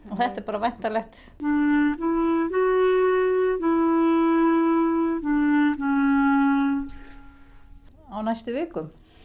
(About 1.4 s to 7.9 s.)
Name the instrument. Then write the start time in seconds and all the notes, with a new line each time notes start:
clarinet
1.40 D4
1.98 E4
2.50 F#4
3.59 E4
5.20 D4
5.76 C#4